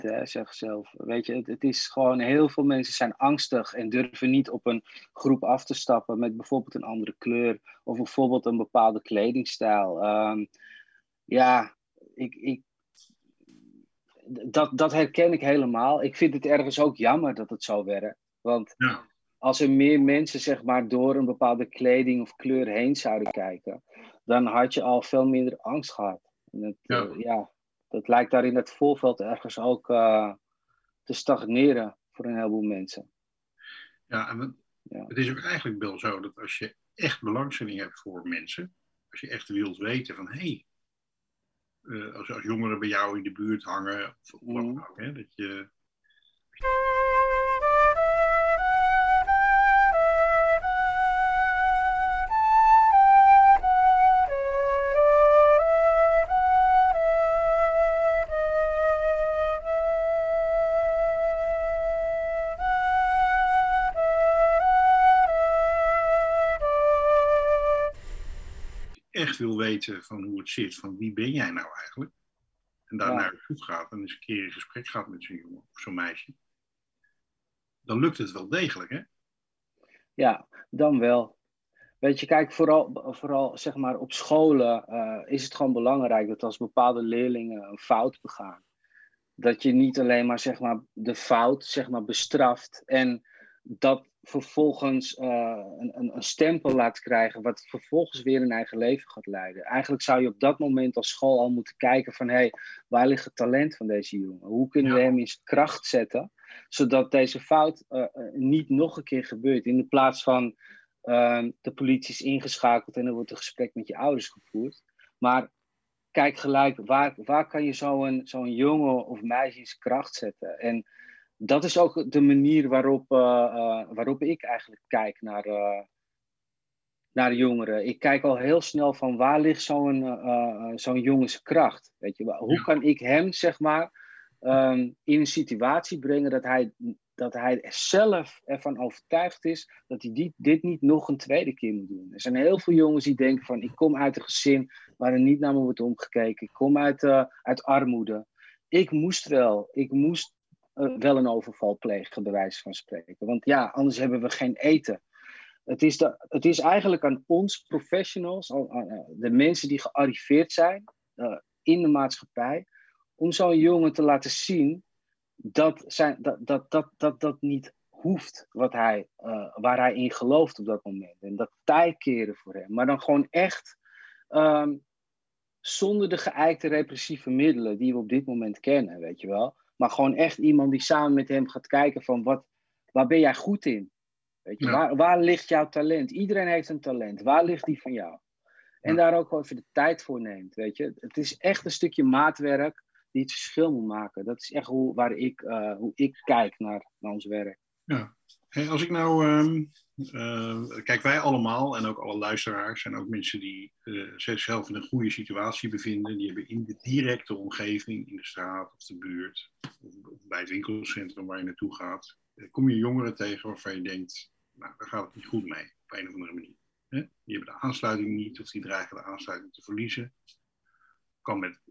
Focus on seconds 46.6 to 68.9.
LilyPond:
\new Staff \with { instrumentName = "flute" } { \time 4/4 \tempo 4 = 90 c''4. d''8 e''4 fis''4 | g''4 e''4 fis''2~ | fis''8 a''4 g''4 fis''4 cis''8~ | cis''8 d''4 e''4 fis''4 e''8~ |
e''4. dis''2 e''8~ | e''1 | fis''2 e''4 fis''4 | e''2 d''2 | }